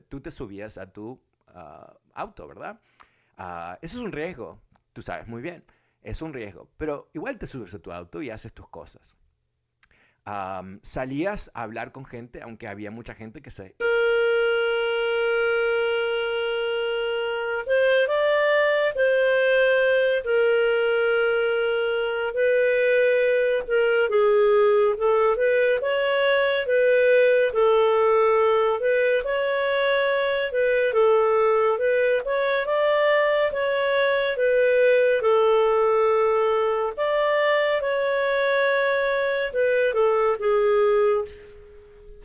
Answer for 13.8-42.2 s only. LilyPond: \new Staff \with { instrumentName = "clarinet" } { \time 4/4 \tempo 4 = 70 ais'1~ | ais'8 c''8 d''4 c''4. ais'8~ | ais'2 b'4. ais'8 | gis'4 a'8 b'8 cis''4 b'4 |
a'4. b'8 cis''4. b'8 | a'4 b'8 cis''8 d''4 cis''4 | b'4 a'2 d''4 | cis''2 b'8 a'8 gis'4 | }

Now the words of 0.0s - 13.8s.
tú te subías a tu ah, auto, ¿verdad? Ah, eso es un riesgo, tú sabes muy bien, es un riesgo, pero igual te subes a tu auto y haces tus cosas salías a hablar con gente, aunque había mucha gente que se,